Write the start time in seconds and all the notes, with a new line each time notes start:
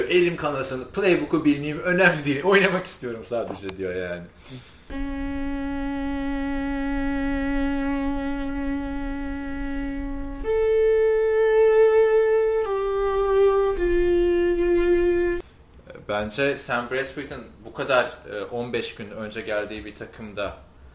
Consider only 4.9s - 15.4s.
4.90 C#4
10.44 A4
12.65 G4
13.77 F4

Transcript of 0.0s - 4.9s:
Elim kanasın. Playbook'u bilmeyeyim. Önemli değil. Oynamak istiyorum sadece diyor yani.